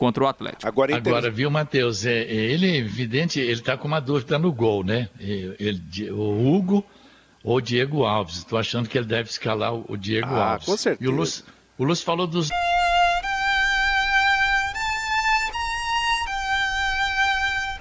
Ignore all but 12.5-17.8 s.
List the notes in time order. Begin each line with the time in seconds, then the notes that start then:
12.50 F5
13.22 G5
14.74 A5
15.52 A#5
16.26 G5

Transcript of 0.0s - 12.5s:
contra o Atlético. Agora, Agora viu, Matheus? É, é, ele é evidente, ele está com uma dúvida no gol, né? Ele, o Hugo ou Diego Alves. Estou achando que ele deve escalar o Diego ah, Alves. Com certeza. E o Lúcio, o Lúcio falou dos